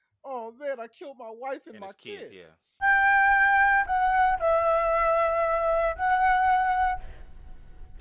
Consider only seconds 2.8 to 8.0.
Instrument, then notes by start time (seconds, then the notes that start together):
flute
2.80 G5
3.86 F#5
4.39 E5
5.95 F#5